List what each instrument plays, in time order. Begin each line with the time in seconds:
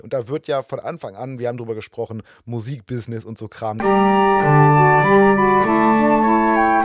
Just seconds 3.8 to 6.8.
3.80 double bass G3, saxophone G4, trumpet D5, flute A#5
4.42 double bass D3, flute A5
4.73 saxophone F#4
5.01 double bass G3, saxophone G4, flute B5
5.20 flute A#5
5.35 saxophone F#4, flute B5
5.62 double bass A3, saxophone E4, flute A5
5.96 saxophone D4
6.22 saxophone E4, trumpet C#5
6.56 flute G5